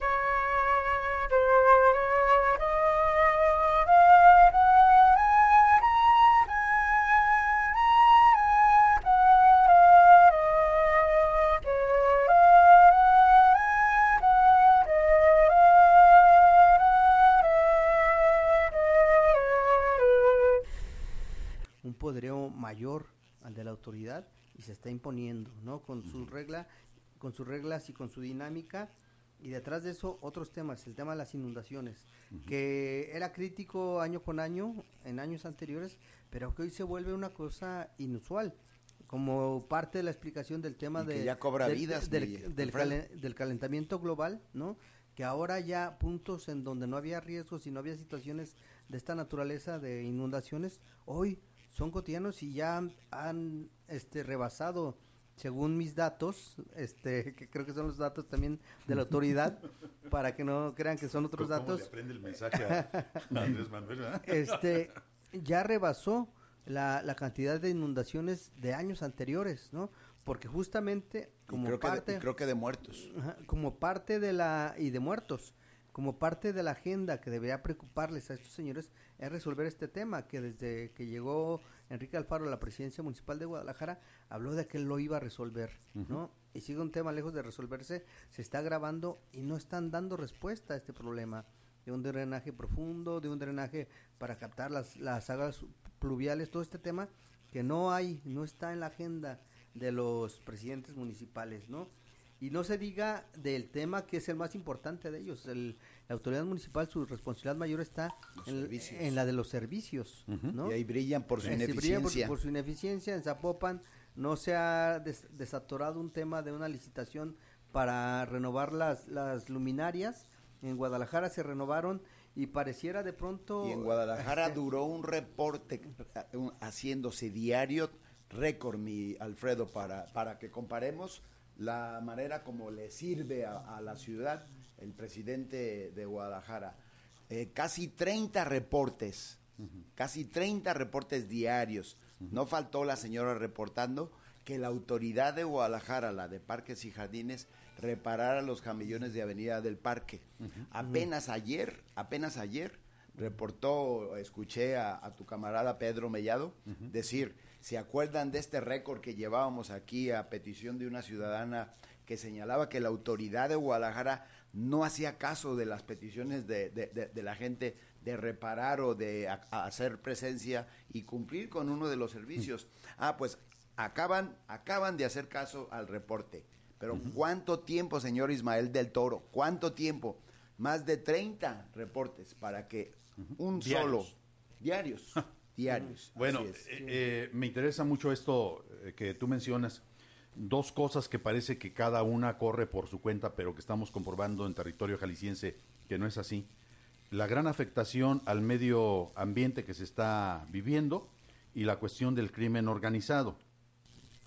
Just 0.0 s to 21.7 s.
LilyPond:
\new Staff \with { instrumentName = "flute" } { \time 4/4 \tempo 4 = 93 cis''2 c''4 cis''4 | dis''2 f''4 fis''4 | gis''4 ais''4 gis''2 | ais''4 gis''4 fis''4 f''4 |
dis''2 cis''4 f''4 | fis''4 gis''4 fis''4 dis''4 | f''2 fis''4 e''4~ | e''4 dis''4 cis''4 b'4 | }